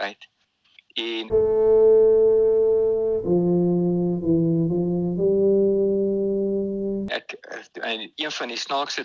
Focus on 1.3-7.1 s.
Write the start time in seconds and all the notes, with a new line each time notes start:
1.30 A3
3.25 F3
4.21 E3
4.69 F3
5.17 G3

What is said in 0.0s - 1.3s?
uit. En